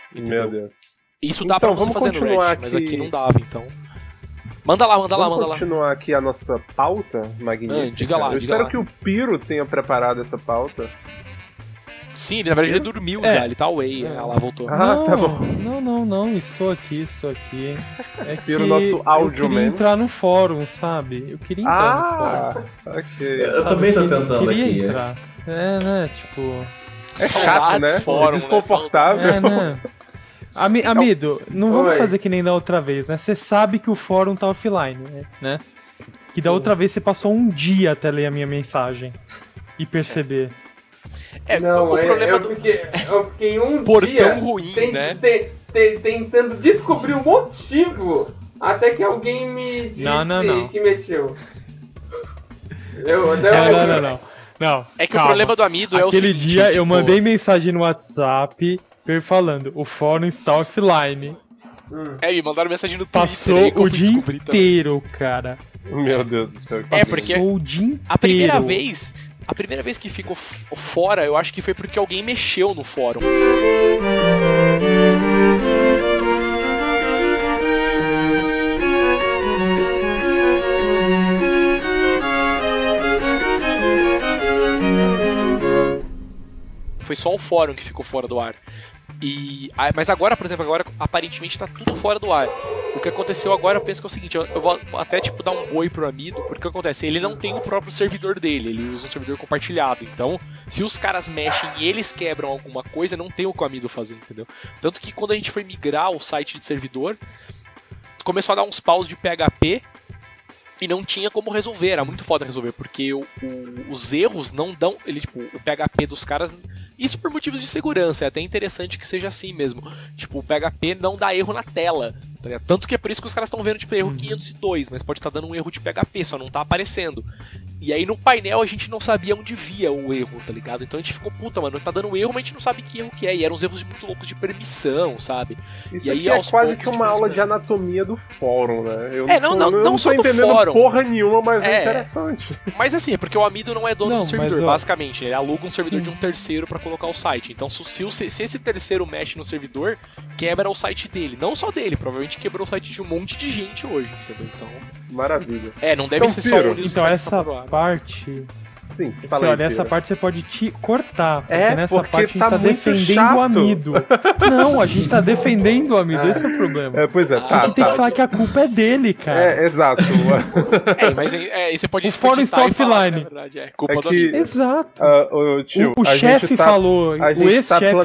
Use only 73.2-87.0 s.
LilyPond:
<<
  \new Staff \with { instrumentName = "violin" } { \time 4/4 \tempo 4 = 150 c''2 d''4 c''4 | d''4 ais'4 c''4 d''8 ais'8 | f''2. g''4~ | g''2 gis''4 ais''4~ |
ais''4 gis''4. ais''4.~ | ais''8 gis''4 fis''4 f''4 dis''8~ | dis''8 f''8 fis''4 gis''4. fis''8 | f''8 fis''8 dis''2 cis''4 | }
  \new Staff \with { instrumentName = "violin" } { \time 4/4 g'4 a'4 ais'2 | a'4 g'4 f'2~ | f'4 ais'2.~ | ais'2 cis''4. b'8 |
cis''1~ | cis''2 c''8 cis''4 dis''8~ | dis''8 gis'8 cis''8 ais'8 dis''8 c''8 cis''8 dis''8 | gis'4 ais'4 gis'8 fis'8 f'4 | }
  \new Staff \with { instrumentName = "viola" } { \time 4/4 e'4. f'8 g'2 | d'2 c'4 ais4~ | ais8 c'8 d'8 dis'8 f'8 d'8 dis'4~ | dis'2 f'4 fis'4~ |
fis'4. f'4 fis'4.~ | fis'8 f'4 fis'4 gis'4.~ | gis'4 cis'8 fis'8 dis'8 f'4 dis'8 | cis'4. c'16 ais16 c'4 gis4 | }
  \new Staff \with { instrumentName = "cello" } { \time 4/4 c'8 b8 a4 g8 f8 e4 | fis4 g4 a4 ais4~ | ais4. c'8 d'8 ais8 dis'4 | dis4 dis'4 cis'8 b8 ais8 gis8 |
fis8 ais8 gis8 cis'8 b8 ais8 gis8 fis8~ | fis8 cis'4 dis'4 cis'4 c'8~ | c'8 cis'8 ais8 dis'8 c'8 gis8 ais8 c'8 | cis'4 fis4 gis4 cis4 | }
>>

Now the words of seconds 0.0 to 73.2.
Entendeu? Meu Deus. Isso dá Então, pra você vamos fazer no continuar Reddit, mas aqui. aqui não dava, então. Manda lá, manda lá, Vamos manda lá. continuar aqui a nossa pauta magnífica. Ah, diga lá, Eu diga espero lá. que o Piro tenha preparado essa pauta. Sim, ele, na verdade ele dormiu É. já, ele tá away. É. Ela voltou. Ah, não, tá bom. Não, não, não, estou aqui, estou aqui. É que o nosso eu áudio queria man. entrar no fórum, sabe? Eu queria entrar no fórum. Ah, ok. Eu sabe? também tô Queria- tentando queria aqui. Entrar. É, né, tipo... É chato, Saudades né? fórum, né? Desconfortável. É, né? Ami- amido, não vamos Oi. fazer que nem da outra vez, né? Você sabe que o fórum tá offline, né? né? Que da outra vez você passou um dia até ler a minha mensagem e perceber. É, Não, o é- problema eu, do. fiquei, eu fiquei um Portão dia ruim, ten- né? ten- ten- tentando descobrir o motivo até que alguém me disse Não, não, não. que mexeu. Eu, não, Não, não, não, não. Não, É que calma. o problema do Amido é o Aquele seguinte. dia eu tipo, mandei mensagem no WhatsApp falando, o fórum está offline. Hum. É, me mandaram mensagem no Twitter. Passou eu o dia descobrir também. inteiro, cara. Meu Deus do céu. É, porque Passou o dia inteiro. a primeira vez. A primeira vez que ficou fora, eu acho que foi porque alguém mexeu no fórum.